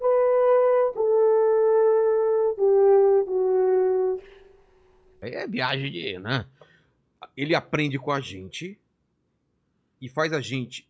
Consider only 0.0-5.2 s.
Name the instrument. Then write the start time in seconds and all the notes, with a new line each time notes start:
horn
0.00 B4
0.95 A4
2.57 G4
3.27 F#4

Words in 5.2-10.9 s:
é viagem de. né? Ele aprende com a gente e faz a gente.